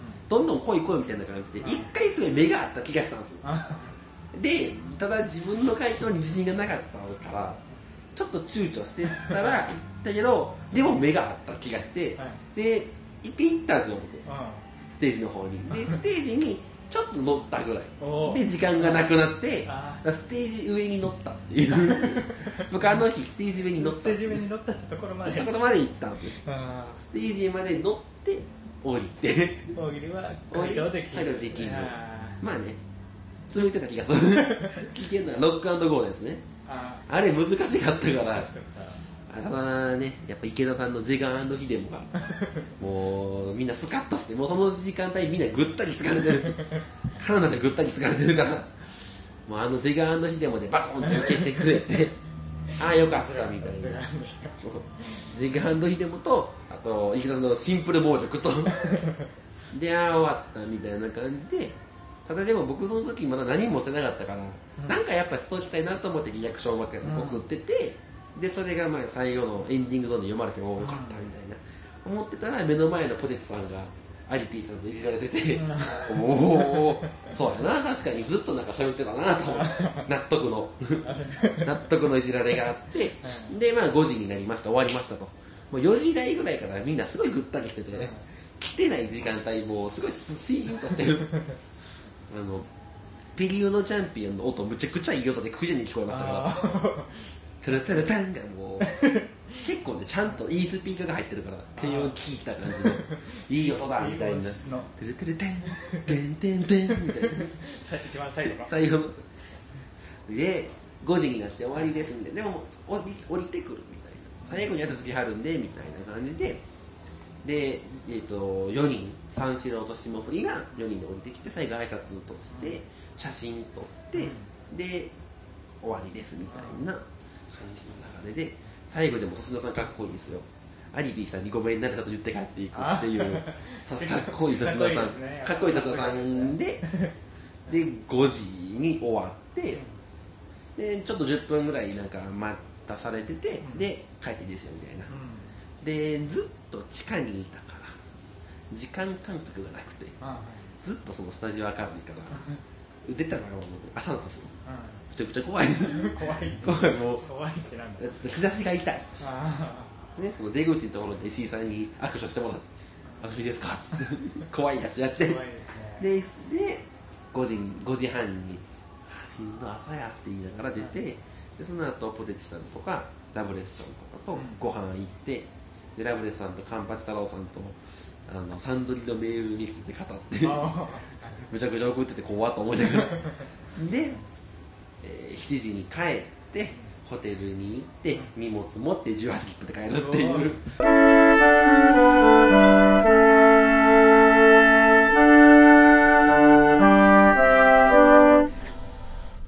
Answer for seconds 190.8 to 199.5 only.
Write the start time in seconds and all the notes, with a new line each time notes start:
190.80 C#4 E4 A4 E5
191.38 D4 F#5
191.65 C#4
191.93 B3 B4
192.19 A3
192.48 G3 E5
193.02 A3 C#4 A4
195.12 D4 F#5
196.26 D3
196.78 G3 G4 D5
197.34 C4 E5
197.88 B3 D4 D5